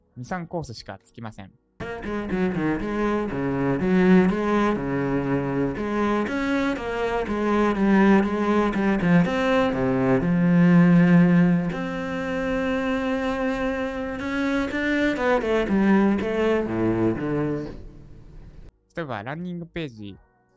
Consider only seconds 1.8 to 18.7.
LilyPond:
\new Staff \with { instrumentName = "cello" } { \time 4/4 \tempo 4 = 121 ais8 gis8 fis8 dis8 gis4 cis4 | fis4 gis4 cis2 | gis4 cis'4 ais4 gis4 | g4 gis4 g8 f8 c'4 |
c4 f2. | c'1~ | c'4 cis'4 d'4 b8 a8 | g4 a4 a,4 d4 | }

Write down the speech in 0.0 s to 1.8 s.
?2、3コースしかつきません。